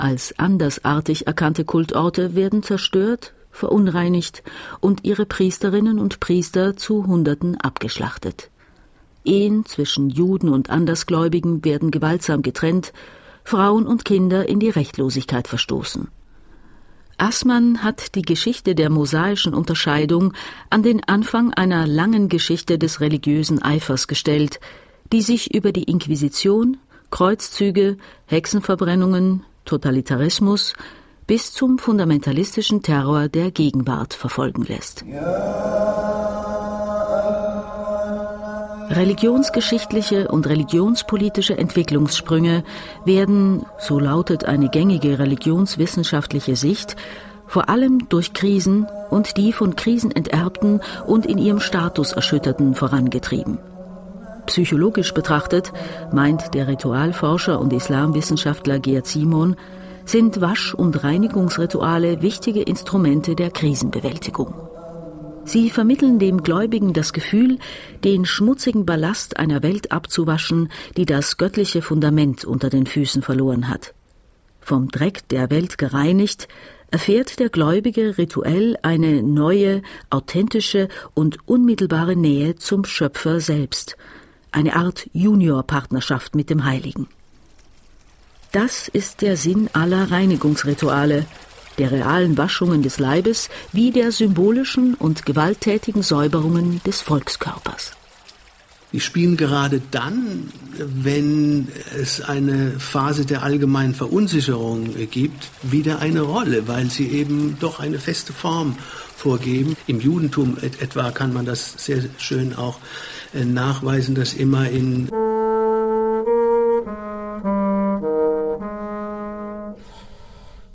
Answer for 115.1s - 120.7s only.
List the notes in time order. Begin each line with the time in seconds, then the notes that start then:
115.10 A3
116.24 A#3
116.85 G#3
117.42 G3
118.00 D#3
118.59 G#3